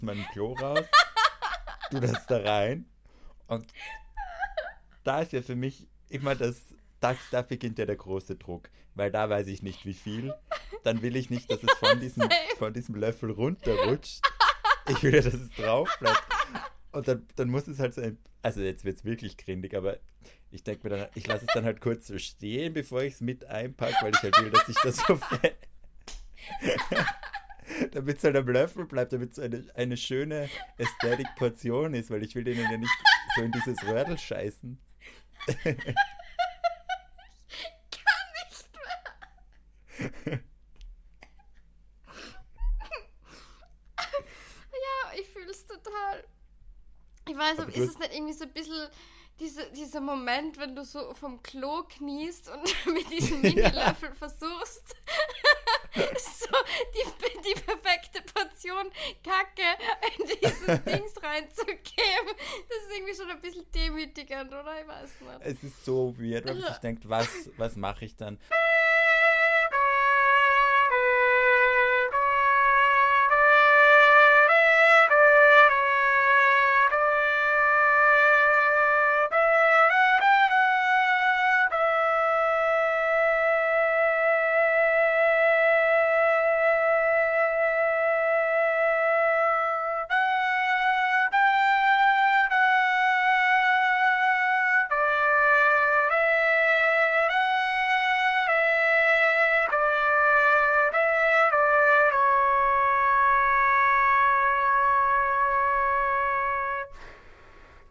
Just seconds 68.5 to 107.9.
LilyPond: \new Staff \with { instrumentName = "trumpet" } { \time 4/4 \tempo 4 = 50 e''4 cis''4 b'4 cis''4 | d''4 e''8 d''8 cis''4 d''4~ | d''4 e''8 fis''16 g''16 fis''4 e''4~ | e''1~ |
e''2 fis''4 g''4 | fis''2 d''4 e''4 | fis''4 e''4 d''4 e''8 d''8 | cis''1 | }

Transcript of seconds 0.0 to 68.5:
meinem Klo raus du das da rein. Und da ist ja für mich immer das, da, da beginnt ja der große Druck, weil da weiß ich nicht wie viel. Dann will ich nicht, dass es von diesem, von diesem Löffel runterrutscht. Ich will ja, dass es drauf bleibt. Und dann, dann muss es halt so ein, also jetzt wird es wirklich grindig, aber ich denke mir dann, ich lasse es dann halt kurz so stehen, bevor ich es mit einpacke, weil ich halt will, dass ich das so fett damit es halt am Löffel bleibt, damit es eine, eine schöne Ästhetik-Portion ist, weil ich will denen ja nicht so in dieses Rördel scheißen. Ich kann nicht mehr. ja, ich fühle es total. Ich weiß, aber ist es nicht irgendwie so ein bisschen diese, dieser Moment, wenn du so vom Klo kniest und mit diesem Mini-Löffel ja. versuchst, so die, die perfekte Portion Kacke in dieses Dings reinzugeben. Das ist irgendwie schon ein bisschen demütigend, oder? Ich weiß nicht. Es ist so weird, wenn man sich denkt, was, was mache ich dann?